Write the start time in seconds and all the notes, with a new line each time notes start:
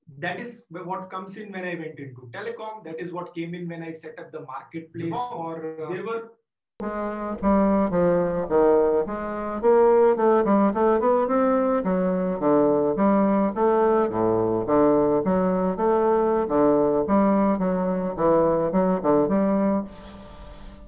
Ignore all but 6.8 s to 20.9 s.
6.80 G#3
7.41 G3
7.90 F3
8.49 D#3
9.06 G#3
9.61 A#3
10.16 A3
10.44 G3
10.73 A3
10.99 B3
11.27 C4
11.83 F#3
12.39 D3
12.96 G3
13.55 A3
14.09 A2
14.66 D3
15.24 F#3
15.76 A3
16.48 D3
17.07 G3
17.58 F#3
18.16 E3
18.72 F#3
19.02 D3
19.28 G3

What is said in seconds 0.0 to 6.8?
that is what comes in when I went into telecom. That is what came in when I set up the marketplace. Or uh, there were